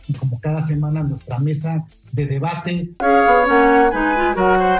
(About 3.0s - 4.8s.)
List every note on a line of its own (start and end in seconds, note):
3.00 3.22 C#4
3.00 3.44 G#4
3.00 3.91 C#5
3.00 3.45 F5
3.26 3.48 B3
3.44 3.93 A#3
3.44 3.88 C#4
3.44 3.90 F#5
3.90 4.35 G#3
3.90 4.14 D#4
3.90 4.35 B4
3.90 4.35 G#5
4.16 4.33 F4
4.33 4.80 F#3
4.33 4.78 F#4
4.33 4.58 A#4
4.33 4.80 F#5
4.59 4.80 C5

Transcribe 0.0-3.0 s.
Y como cada semana, nuestra mesa de debate.